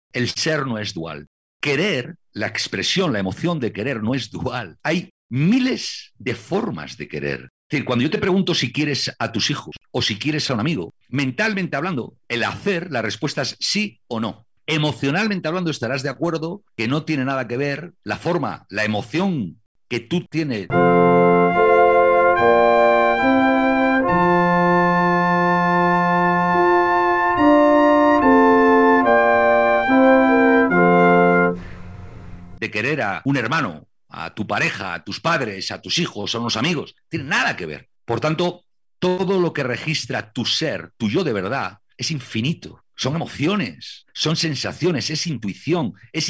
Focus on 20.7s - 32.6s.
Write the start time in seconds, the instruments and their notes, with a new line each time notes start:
20.70 tuba F3, trombone C4, horn A4, trumpet F5
21.54 tuba A3, trombone F4, horn C5
22.35 tuba A#3, horn D5, trumpet G5
23.17 tuba C4, trombone E4, horn C5
24.02 trombone F4, trumpet A5
24.09 tuba F3
26.53 tuba F4
27.36 tuba D4, horn D5, trumpet A#5
28.21 tuba C4, horn A4, trumpet A5
29.03 tuba A#3, horn D5, trumpet G5
29.87 tuba C4, trombone E4, horn C5
30.28 horn A#4
30.69 tuba F3, trombone C4, horn A4, trumpet F5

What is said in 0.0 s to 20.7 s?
el ser no es dual. Querer, la expresión, la emoción de querer no es dual. Hay miles de formas de querer. Es decir, cuando yo te pregunto si quieres a tus hijos o si quieres a un amigo, mentalmente hablando, el hacer, la respuesta es sí o no. Emocionalmente hablando, estarás de acuerdo que no tiene nada que ver la forma, la emoción que tú tienes